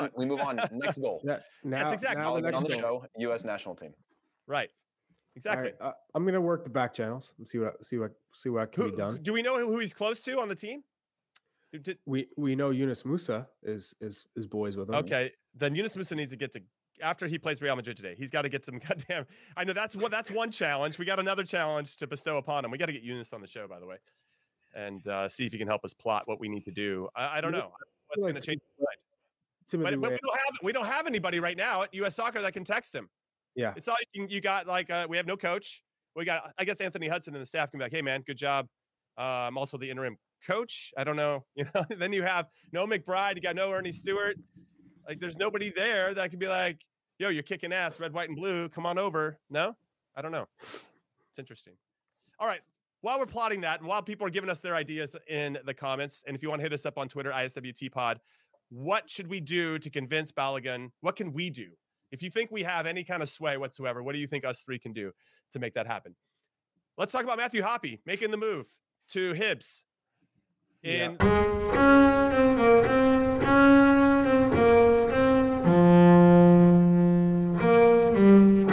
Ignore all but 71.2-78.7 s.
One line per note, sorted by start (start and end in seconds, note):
71.20 71.73 G#3
71.75 72.31 C#4
72.31 72.57 C4
72.57 72.85 A#3
72.85 73.41 C4
73.44 74.24 C#4
74.24 74.52 C4
74.55 75.10 A#3
75.10 75.64 C4
75.64 77.59 F3
77.60 78.14 A#3
78.14 78.70 G3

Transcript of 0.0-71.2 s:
want? We move on. Next goal. Yeah. Now, exactly- now the Balogun next on the goal. show. U.S. national team. Right. Exactly. All right, uh, I'm gonna work the back channels and see what see what see what can Who, be done. do we know who he's close to on the team? Did- We we know Yunus Musah is is is boys with him. Okay, then Yunus Musah needs to get to after he plays Real Madrid today. He's got to get some goddamn. I know that's one. That's one challenge. We got another challenge to bestow upon him. We got to get Yunus on the show, by the way, and uh, see if he can help us plot what we need to do. I, I don't know what's going to change. mind. But, but we don't have we don't have anybody right now at US Soccer that can text him. Yeah. It's all you, can, you got. Like uh, we have no coach. We got. I guess Anthony Hudson and the staff can be like, "Hey, man, good job. Uh, I'm also the interim coach. I don't know. You know. then you have no McBride. You got no Ernie Stewart. Like, there's nobody there that could be like, "Yo, you're kicking ass, red, white, and blue. Come on over." No, I don't know. It's interesting. All right. While we're plotting that, and while people are giving us their ideas in the comments, and if you want to hit us up on Twitter, ISWT Pod, what should we do to convince Balogun? What can we do? If you think we have any kind of sway whatsoever, what do you think us three can do to make that happen? Let's talk about Matthew Hoppe making the move to Hibs in Yeah.